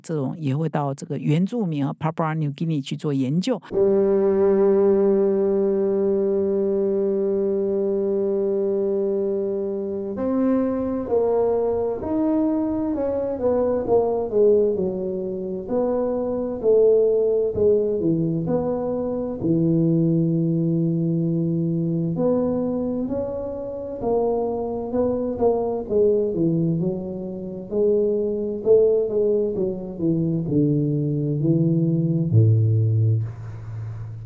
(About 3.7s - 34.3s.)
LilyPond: \new Staff \with { instrumentName = "tuba" } { \time 4/4 \tempo 4 = 65 g1~ | g2. c'4 | ais4 dis'4 cis'8 b8 ais8 gis8 | fis4 b4 a4 gis8 e8 |
b4 e2. | b4 cis'4 ais4 b8 ais8 | gis8 e8 fis4 gis4 a8 gis8 | fis8 e8 d4 e4 a,4 | }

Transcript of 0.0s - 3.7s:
这种也会到这个原住民啊 Papua New Guinea 去做研究，